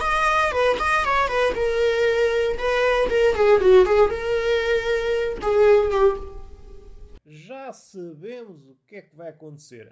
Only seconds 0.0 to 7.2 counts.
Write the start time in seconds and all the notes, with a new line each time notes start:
0.00 D#5
0.52 B4
0.79 D#5
1.04 C#5
1.28 B4
1.55 A#4
2.58 B4
3.09 A#4
3.35 G#4
3.60 F#4
3.85 G#4
4.10 A#4
5.41 G#4
5.90 G4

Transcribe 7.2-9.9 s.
Já sabemos o que é que vai acontecer.